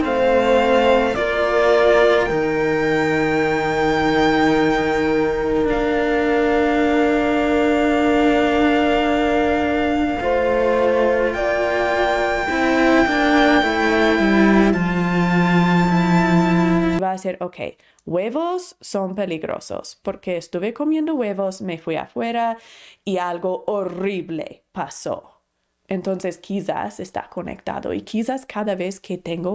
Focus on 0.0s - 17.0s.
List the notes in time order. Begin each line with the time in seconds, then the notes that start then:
0.00 A3 C4 C5 F5
1.15 A#3 F4 A#4 D5
2.25 D#3 D#4 G5
5.64 D4 F5
5.70 A#3
10.20 A3 F4 C5
11.32 A#3 D5 G5
12.47 C4 E4 C5
13.06 A#3 D4
13.62 A3 E4
14.18 G3
14.73 F3 F4 A5
15.88 E4